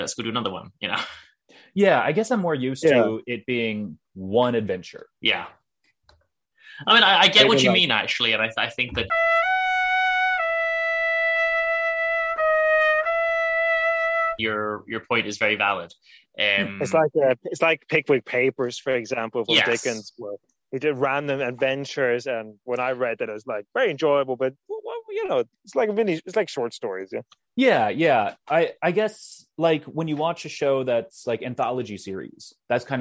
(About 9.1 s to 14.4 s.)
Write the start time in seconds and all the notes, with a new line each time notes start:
9.10 E5
9.42 F#5
10.38 E5
12.37 D#5
13.04 E5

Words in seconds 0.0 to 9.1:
Let's go do another one. You know. Yeah, I guess I'm more used yeah. to it being one adventure. Yeah. I mean, I, I get what you like, mean actually, and I, I, think that